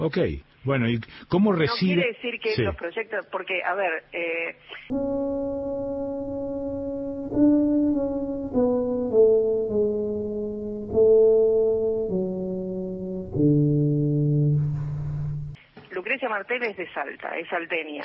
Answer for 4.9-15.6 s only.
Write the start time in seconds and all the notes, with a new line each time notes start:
4.90 C#4
7.33 D4
7.92 C#4
8.54 B3
9.11 A3
9.68 G#3
10.92 A3
12.09 F#3
13.35 D3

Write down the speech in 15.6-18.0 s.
Lucrecia Martel es de Salta, es salteña.